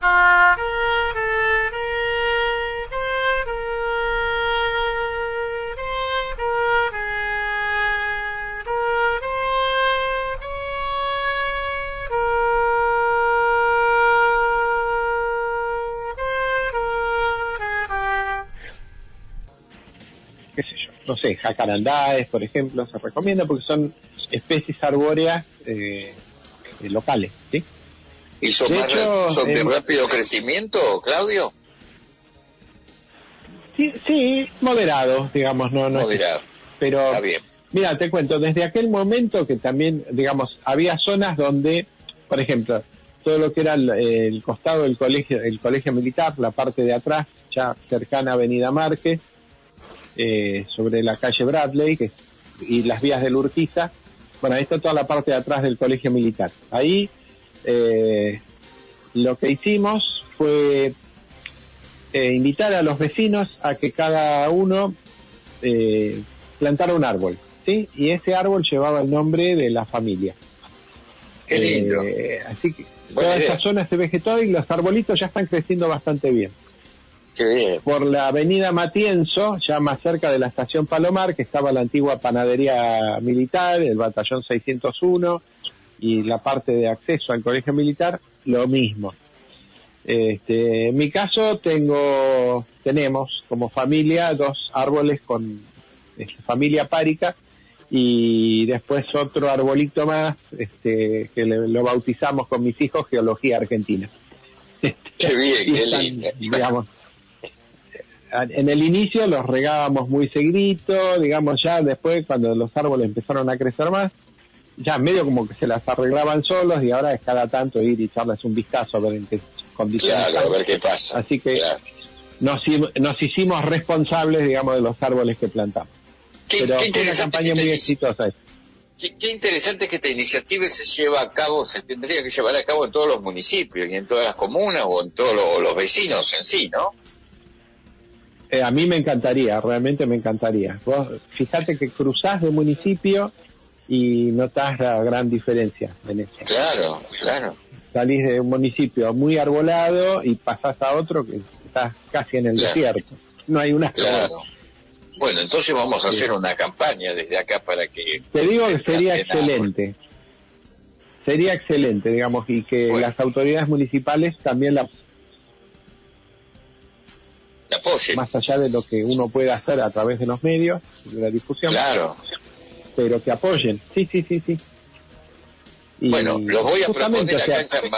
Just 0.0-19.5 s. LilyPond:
\new Staff \with { instrumentName = "oboe" } { \time 4/4 \tempo 4 = 104 f'4 ais'4 a'4 ais'4~ | ais'4 c''4 ais'2~ | ais'2 c''4 ais'4 | gis'2. ais'4 |
c''2 cis''2~ | cis''4 ais'2.~ | ais'1 | c''4 ais'4. gis'8 g'4 | }